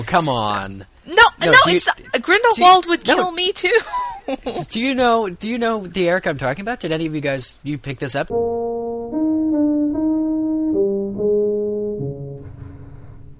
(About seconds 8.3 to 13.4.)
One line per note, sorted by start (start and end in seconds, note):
8.30 9.11 A#3
9.11 9.52 D#4
9.52 9.92 D4
9.93 10.73 D#4
10.73 11.13 G3
11.17 11.98 G#3
11.98 12.39 C#3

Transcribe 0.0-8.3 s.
Come on. no, no, No, do you- it's not, Grindelwald would no. kill me too. Do you know? Do you know the Eric I'm talking about? Did any of you guys you pick this up?